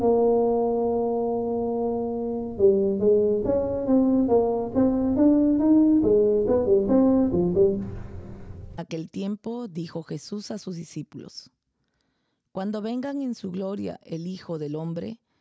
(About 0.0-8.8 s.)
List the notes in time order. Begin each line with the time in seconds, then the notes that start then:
0.00 A#3
2.58 G3
2.99 G#3
3.45 C#4
3.86 C4
4.28 A#3
4.74 C4
5.16 D4
5.59 D#4
6.02 G#3
6.47 B3
6.66 G3
6.88 C4
7.32 F3
7.54 G3